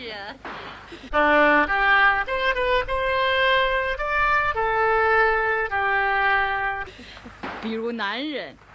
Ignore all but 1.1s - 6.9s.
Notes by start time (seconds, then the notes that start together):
1.13 D4
1.67 G4
2.27 C5
2.54 B4
2.87 C5
3.98 D5
4.55 A4
5.69 G4